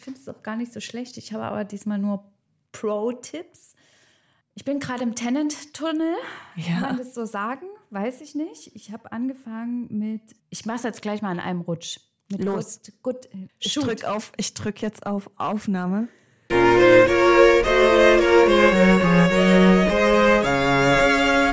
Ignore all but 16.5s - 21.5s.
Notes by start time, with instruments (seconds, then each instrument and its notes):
16.50 cello A#2, viola C#4, violin F4 A#4
16.78 viola D#4, violin C5
17.06 cello A#3, viola F4, violin A#4 C#5
17.63 cello A3, viola F#4, violin C5 D#5
17.89 viola F4
18.18 cello A#3, violin A#4 C#5
18.46 cello G#3, violin C5
18.72 cello F#3, viola A#4, violin C#5
19.01 cello F3, viola G#4
19.29 cello F#3, viola A#4, violin D#5
19.88 cello G#3, viola G#4, violin C5
20.41 cello C#3, violin C#5 F5
21.00 cello C#4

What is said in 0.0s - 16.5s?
finde es auch gar nicht so schlecht. Ich habe aber diesmal nur Pro-Tipps. Ich bin gerade im Tenant-Tunnel. Ja. Kann man das so sagen? Weiß ich nicht. Ich habe angefangen mit, ich mache es jetzt gleich mal in einem Rutsch. Los. Good, good, Ich shoot. drück auf, ich drück jetzt auf Aufnahme.